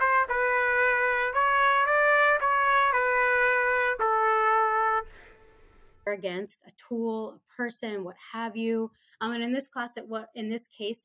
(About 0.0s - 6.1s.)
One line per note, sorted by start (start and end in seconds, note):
0.00 0.27 C5
0.28 1.33 B4
1.33 1.86 C#5
1.86 2.39 D5
2.40 2.92 C#5
2.92 3.98 B4
3.99 5.05 A4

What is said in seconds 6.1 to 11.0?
or against a tool, a person, what have you. Um, and in this class, it what in this case,